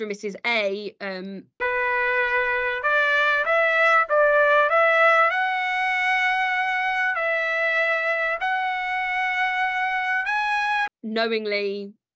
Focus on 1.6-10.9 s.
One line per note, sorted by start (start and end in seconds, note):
1.60 2.82 B4
2.82 3.44 D5
3.45 4.07 E5
4.09 4.69 D5
4.69 5.30 E5
5.30 7.15 F#5
7.15 8.38 E5
8.40 10.25 F#5
10.25 10.87 G#5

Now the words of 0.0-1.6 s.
and Mrs. A, um,